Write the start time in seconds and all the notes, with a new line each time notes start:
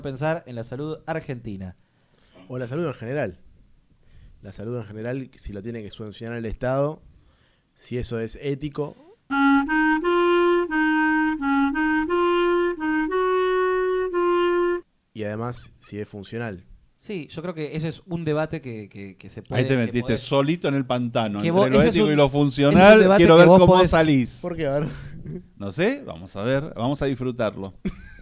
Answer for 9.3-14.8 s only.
9.30 C#4
9.66 D#4
10.00 F4
10.67 D#4
11.37 C#4
11.71 D#4
12.06 F4
12.76 D#4
13.07 F#4
14.10 F4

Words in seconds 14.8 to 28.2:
y además si es funcional. Sí, yo creo que ese es un debate que, se puede... Ahí te metiste solito en el pantano, entre lo ético y lo funcional, quiero ver cómo salís. ¿Por qué? A ver. No sé, vamos a ver, vamos a disfrutarlo.